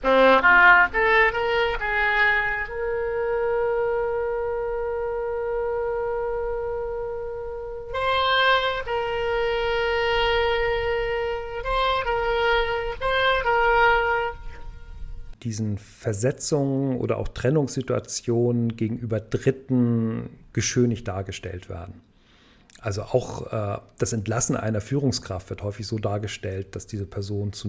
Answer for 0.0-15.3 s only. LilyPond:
\new Staff \with { instrumentName = "oboe" } { \time 4/4 \tempo 4 = 134 c'4 f'4 a'4 ais'4 | gis'2 ais'2~ | ais'1~ | ais'1~ |
ais'4.~ ais'16 c''2 ais'16~ | ais'1~ | ais'2 c''4 ais'4~ | ais'4 c''4 ais'2 | }